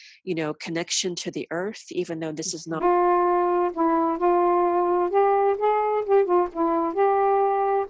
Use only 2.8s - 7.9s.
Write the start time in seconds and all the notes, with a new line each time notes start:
2.80 F4
3.73 E4
4.18 F4
5.10 G4
5.58 G#4
6.05 G4
6.24 F4
6.52 E4
6.93 G4